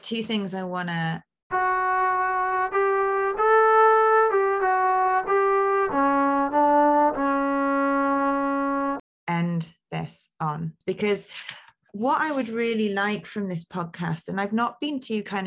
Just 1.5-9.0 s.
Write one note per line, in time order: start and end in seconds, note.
1.51 2.72 F#4
2.72 3.34 G4
3.37 4.31 A4
4.31 4.61 G4
4.61 5.23 F#4
5.27 5.89 G4
5.91 6.51 C#4
6.51 7.13 D4
7.14 9.00 C#4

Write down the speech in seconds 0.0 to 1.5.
two things I want to